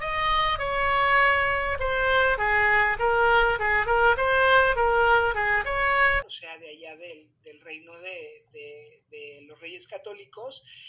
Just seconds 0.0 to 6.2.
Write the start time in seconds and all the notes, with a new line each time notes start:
0.00 D#5
0.58 C#5
1.79 C5
2.37 G#4
2.99 A#4
3.59 G#4
3.86 A#4
4.17 C5
4.76 A#4
5.34 G#4
5.65 C#5